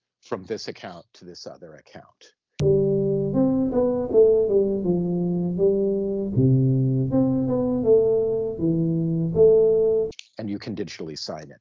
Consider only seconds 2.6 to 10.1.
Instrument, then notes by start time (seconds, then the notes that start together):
tuba
2.60 G3
3.33 C4
3.71 B3
4.11 A3
4.48 G3
4.83 F3
5.57 G3
6.35 C3
7.11 C4
7.47 B3
7.83 A3
8.58 E3
9.34 A3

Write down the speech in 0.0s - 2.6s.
from this account to this other account